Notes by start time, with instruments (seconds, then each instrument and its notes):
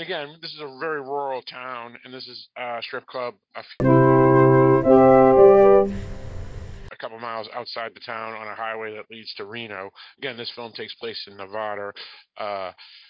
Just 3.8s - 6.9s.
3.80 tuba C3, saxophone E4, horn G4, flute C5
4.82 tuba C4, saxophone G4, horn C5, flute E5
5.35 tuba G3, flute D5
5.61 horn B4